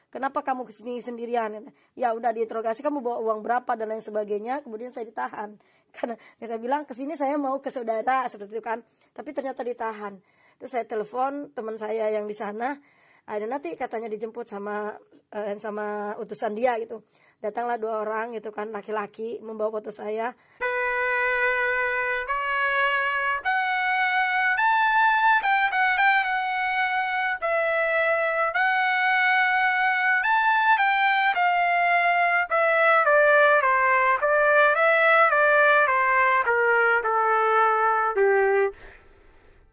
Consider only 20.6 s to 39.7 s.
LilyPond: \new Staff \with { instrumentName = "trumpet" } { \time 4/4 \tempo 4 = 106 b'2. cis''4~ | cis''4 fis''2 a''4~ | a''8 g''8 fis''8 g''8 fis''2 | e''2 fis''2~ |
fis''4 a''4 g''4 f''4~ | f''4 e''4 d''4 c''4 | d''4 e''4 d''4 c''4 | ais'4 a'2 g'4 | }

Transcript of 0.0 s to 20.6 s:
Kenapa kamu ke sini sendirian? Ya udah diinterogasi kamu bawa uang berapa dan lain sebagainya. Kemudian saya ditahan karena saya bilang ke sini saya mau ke saudara seperti itu kan. Tapi ternyata ditahan. Terus saya telepon teman saya yang di sana. Ada nanti katanya dijemput sama uh, sama utusan dia gitu. Datanglah dua orang gitu kan laki-laki membawa foto saya